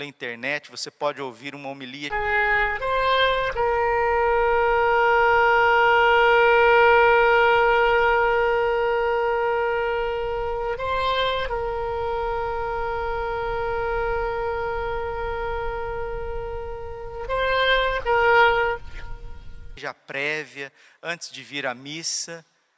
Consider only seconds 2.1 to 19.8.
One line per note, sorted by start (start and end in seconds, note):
2.10 2.80 G#4
2.80 3.52 C5
3.55 10.77 A#4
10.77 11.49 C5
11.49 17.27 A#4
17.28 18.00 C5
18.05 18.77 A#4